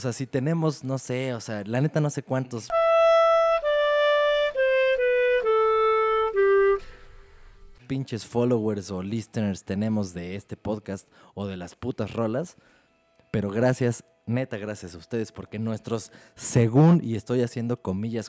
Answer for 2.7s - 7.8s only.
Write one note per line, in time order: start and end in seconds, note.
2.70 3.60 E5
3.61 4.52 D5
4.54 4.97 C5
4.97 5.42 B4
5.43 6.33 A4
6.33 6.78 G4